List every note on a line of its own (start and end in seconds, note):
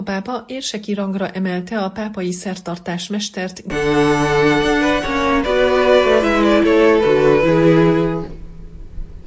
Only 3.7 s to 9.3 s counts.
3.70 4.62 D3
3.70 5.01 D4
3.70 4.81 A4
3.70 5.41 F#5
4.62 5.02 D4
4.81 5.01 B4
5.02 5.45 A#3
5.02 5.44 C#4
5.02 5.42 C#5
5.42 6.03 B3
5.42 6.21 F#4
5.42 6.62 B4
5.42 6.23 D5
6.03 6.22 A3
6.21 6.62 G#3
6.21 7.01 E4
6.21 6.43 E5
6.43 6.63 D5
6.63 7.04 A3
6.63 7.44 A4
6.63 6.99 C#5
6.99 7.43 D3
6.99 7.42 F#4
6.99 8.20 B4
7.42 8.23 E3
7.42 8.22 E4
7.42 8.26 G#4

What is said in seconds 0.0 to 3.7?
pápa érseki rangra emelte a pápai szertartásmestert